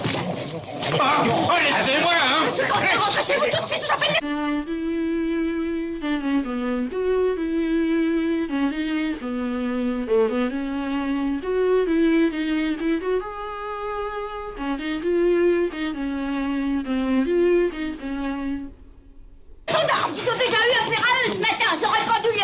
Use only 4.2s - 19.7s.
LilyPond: \new Staff \with { instrumentName = "viola" } { \time 4/4 \tempo 4 = 133 d'4 e'2. | d'8 cis'8 b4 fis'4 e'4~ | e'4. cis'8 dis'4 b4~ | b4 a8 b8 cis'2 |
fis'4 e'4 dis'4 e'8 fis'8 | gis'2. cis'8 dis'8 | f'4. dis'8 cis'2 | c'4 f'4 dis'8 cis'4. | }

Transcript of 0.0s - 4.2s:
Ah, oh, laissez-moi, hein Je pense que rentrer chez vous tout de suite, j'appelle les